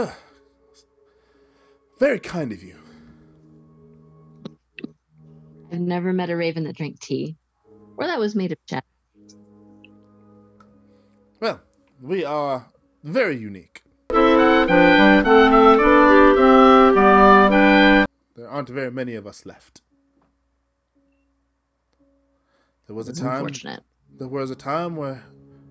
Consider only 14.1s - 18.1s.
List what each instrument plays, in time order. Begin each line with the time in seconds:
14.10 bassoon C4, clarinet E4 A4, oboe E5
14.38 oboe F#5
14.67 bassoon F3, clarinet D4 B4, oboe G5
14.97 bassoon G3
15.23 bassoon A3, clarinet C4 A4, oboe F#5
15.50 oboe E5
15.77 bassoon B3, clarinet D4, oboe D5
16.08 clarinet G4
16.35 bassoon C4, clarinet C4, oboe E5
16.94 bassoon G3, clarinet B3, oboe D5
17.48 clarinet D4 B4, oboe G5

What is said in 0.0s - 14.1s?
Very kind of you. I've never met a raven that drank tea, or that was made of chat. Well, we are very unique.